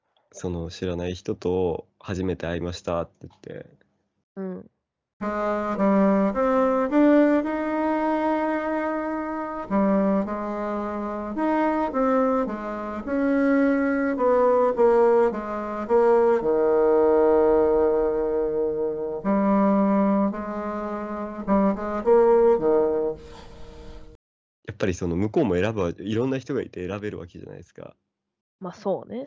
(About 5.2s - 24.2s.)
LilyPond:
\new Staff \with { instrumentName = "bassoon" } { \time 4/4 \tempo 4 = 107 gis4 g4 c'4 d'4 | dis'1 | g4 gis2 dis'4 | c'4 gis4 cis'2 |
b4 ais4 gis4 ais4 | dis1~ | dis4 g2 gis4~ | gis4 g8 gis8 ais4 dis4 | }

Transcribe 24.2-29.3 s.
やっぱりその、向こうも選ぶわ、いろんな人がいて選べるわけじゃないですか。まあそうね。